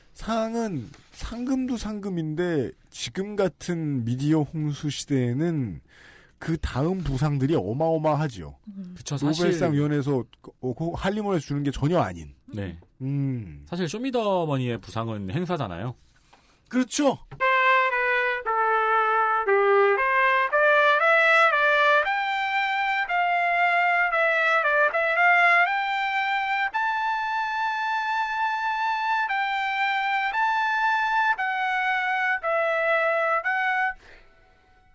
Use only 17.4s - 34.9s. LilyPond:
\new Staff \with { instrumentName = "trumpet" } { \time 4/4 \tempo 4 = 116 c''4 b'4 a'2 | g'4 c''4 d''4 e''4 | d''4 g''2 f''4~ | f''4 e''4 d''8 e''8 f''4 |
g''2 a''2~ | a''2. g''4~ | g''4 a''2 fis''4~ | fis''4 e''2 fis''4 | }